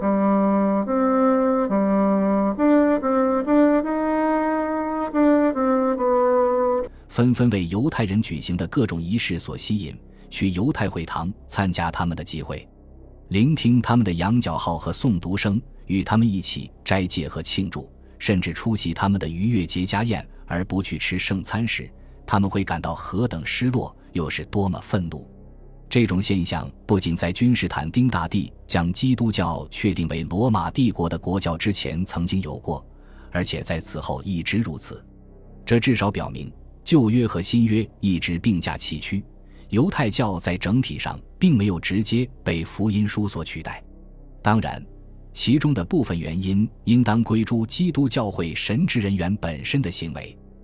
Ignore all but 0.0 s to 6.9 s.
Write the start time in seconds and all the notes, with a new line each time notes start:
0.00 G3
0.85 C4
1.68 G3
2.57 D4
3.01 C4
3.45 D4
3.83 D#4
5.12 D4
5.54 C4
5.96 B3